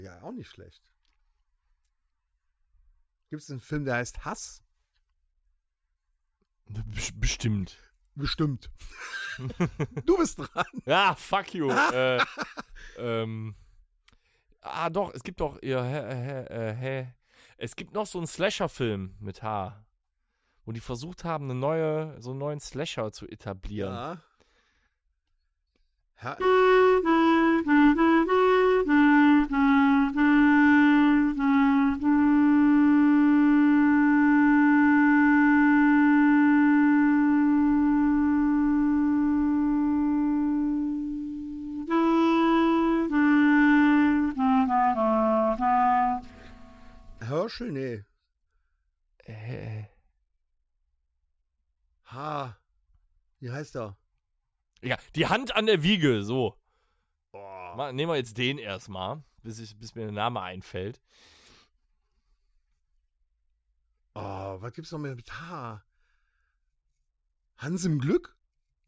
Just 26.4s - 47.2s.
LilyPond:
\new Staff \with { instrumentName = "clarinet" } { \time 4/4 \tempo 4 = 97 fis'4 e'4 d'8 e'8 fis'4 | d'4 cis'4 d'2 | cis'4 d'2.~ | d'1~ |
d'1~ | d'1~ | d'4 e'2 d'4~ | d'4 c'8 b8 a4 b4 | }